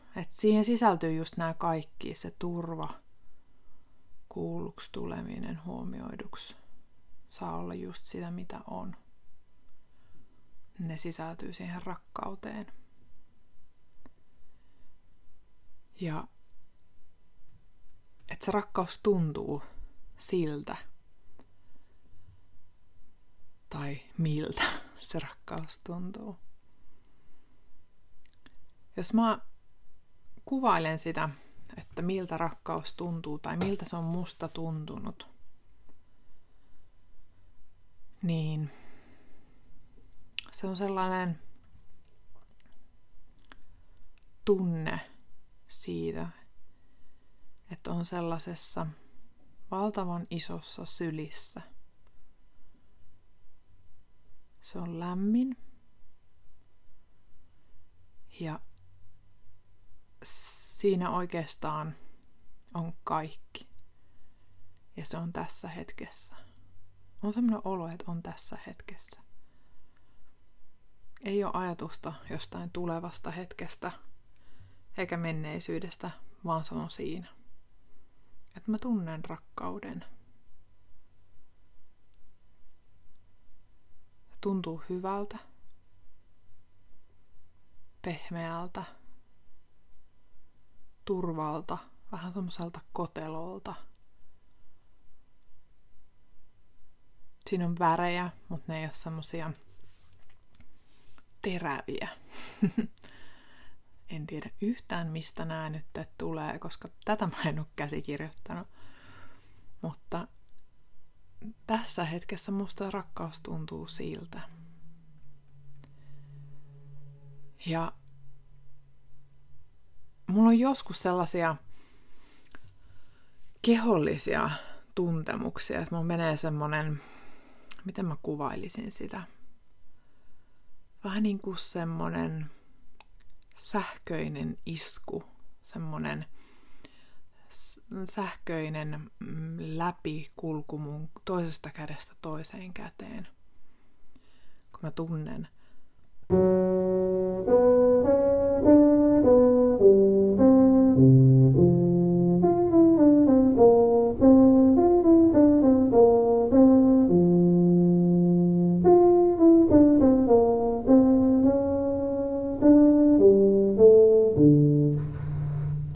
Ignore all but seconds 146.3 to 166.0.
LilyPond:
\new Staff \with { instrumentName = "tuba" } { \time 4/4 \tempo 4 = 103 fis2 b4 cis'4 | d'4 b4 g4 c'4 | c4 f4. f'8 e'8 d'8 | c'8 ais4 c'4 f'8 e'8 d'8 |
c'8 ais4 c'4 f4.~ | f4. f'4 e'8 d'8 c'8 | ais4 c'4 cis'2 | d'4 g4 a4 d4 | }